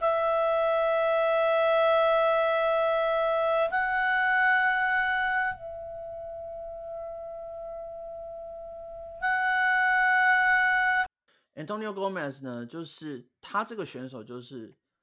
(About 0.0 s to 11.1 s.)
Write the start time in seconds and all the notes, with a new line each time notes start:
0.00 E5
3.70 F#5
5.54 E5
9.21 F#5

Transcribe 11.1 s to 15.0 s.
？Antonio Gomez 呢，就是他这个选手，就是